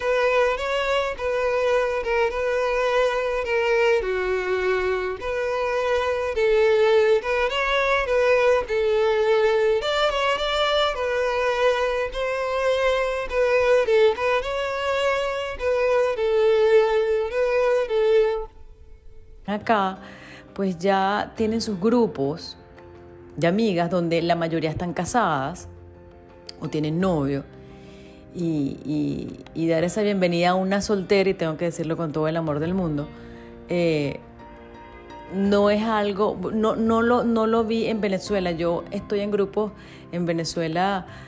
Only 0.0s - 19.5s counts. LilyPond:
\new Staff \with { instrumentName = "violin" } { \time 4/4 \tempo 4 = 104 b'4 cis''4 b'4. ais'8 | b'2 ais'4 fis'4~ | fis'4 b'2 a'4~ | a'8 b'8 cis''4 b'4 a'4~ |
a'4 d''8 cis''8 d''4 b'4~ | b'4 c''2 b'4 | a'8 b'8 cis''2 b'4 | a'2 b'4 a'4 | }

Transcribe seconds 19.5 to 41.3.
acá, pues ya tienen sus grupos de amigas donde la mayoría están casadas o tienen novio y, dar esa bienvenida a una soltera, y tengo que decirlo con todo el amor del mundo, eh, no es algo, no, no, lo, no lo vi en Venezuela. Yo estoy en grupos en Venezuela